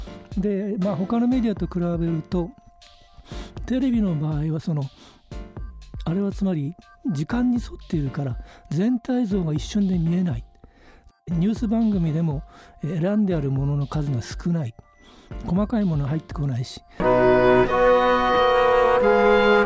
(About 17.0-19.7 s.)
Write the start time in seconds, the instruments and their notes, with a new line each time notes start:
17.00 cello B2, trombone D#4, horn F#4, oboe B4
17.66 cello B3, trombone F#4, horn B4, oboe D#5
18.37 cello A#3
19.00 cello G#3, trombone G#4, oboe F5